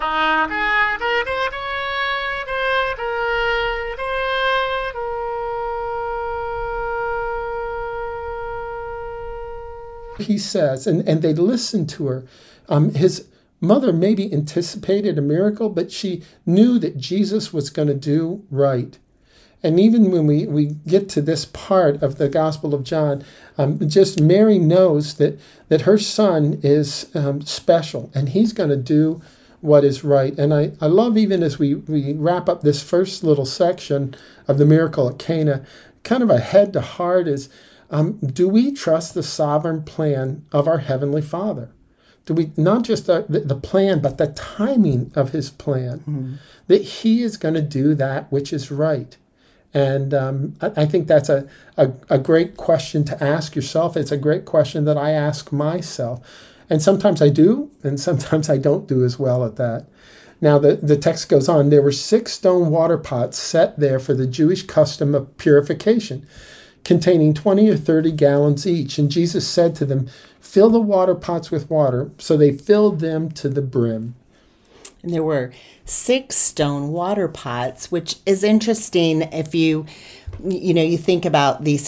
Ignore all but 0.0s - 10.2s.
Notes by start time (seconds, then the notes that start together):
0.00 D#4
0.49 G#4
0.99 A#4
1.25 C5
1.51 C#5
2.46 C5
2.97 A#4
3.97 C5
4.94 A#4